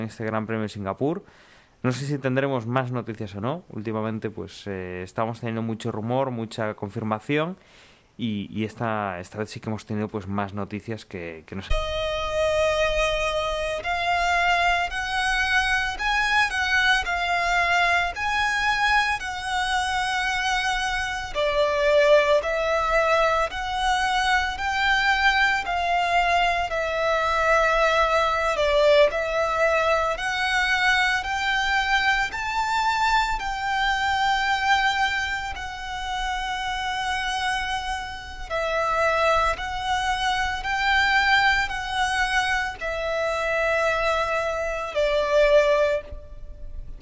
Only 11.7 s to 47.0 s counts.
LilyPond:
\new Staff \with { instrumentName = "violin" } { \time 4/4 \tempo 4 = 56 dis''2 f''4 fis''4 | gis''8 fis''8 f''4 gis''4 fis''4~ | fis''4 d''4 e''4 fis''4 | g''4 f''4 e''4.~ e''16 d''16~ |
d''16 e''4 fis''4 g''4 a''8.~ | a''16 g''2 fis''4.~ fis''16~ | fis''4 e''4 fis''4 g''4 | fis''4 e''2 d''4 | }